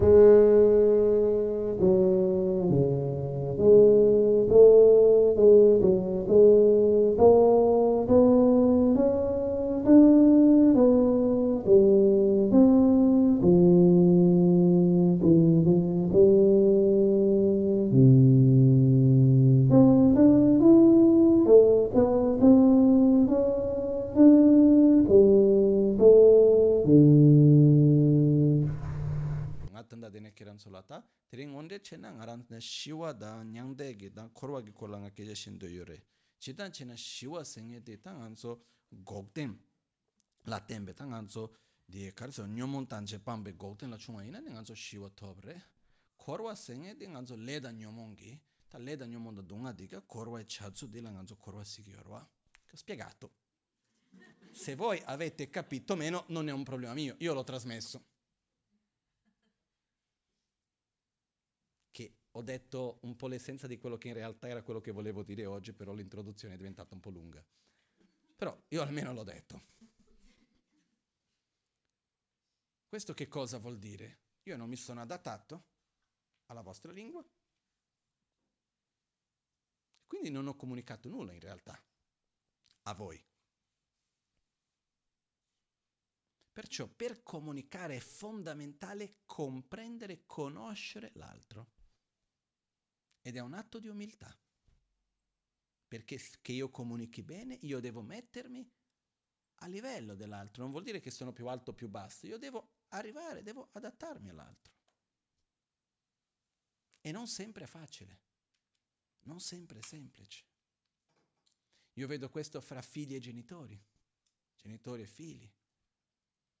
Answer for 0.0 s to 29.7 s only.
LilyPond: \new Staff \with { instrumentName = "tuba" } { \time 4/4 \tempo 4 = 67 gis2 fis4 cis4 | gis4 a4 gis8 fis8 gis4 | ais4 b4 cis'4 d'4 | b4 g4 c'4 f4~ |
f4 e8 f8 g2 | c2 c'8 d'8 e'4 | a8 b8 c'4 cis'4 d'4 | g4 a4 d2 | }